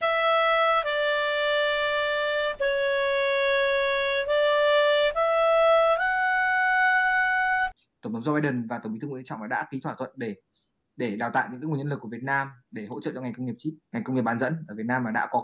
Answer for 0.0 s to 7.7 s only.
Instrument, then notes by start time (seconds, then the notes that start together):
clarinet
0.01 E5
0.84 D5
2.59 C#5
4.26 D5
5.14 E5
5.97 F#5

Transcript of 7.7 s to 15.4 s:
tổng thống Joe Biden và tổng bí thư Nguyễn Trọng đã ký thỏa thuận để để đào tạo những cái nguồn nhân lực của Việt Nam để hỗ trợ cho ngành công nghiệp chip, ngành công nghiệp bán dẫn ở Việt Nam mà đã có